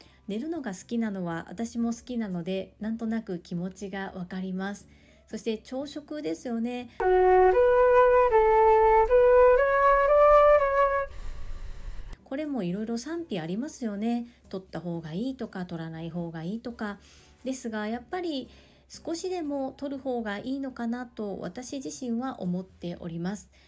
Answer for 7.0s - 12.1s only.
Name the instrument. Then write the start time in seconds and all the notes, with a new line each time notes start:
flute
7.00 F#4
7.53 B4
8.30 A4
9.08 B4
9.57 C#5
10.07 D5
10.58 C#5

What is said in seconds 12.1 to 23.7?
これもいろいろ賛否ありますよね。取った方がいいとか取らない方がいいとか。ですがやっぱり少しでも取る方がいいのかなと私自身は思っております。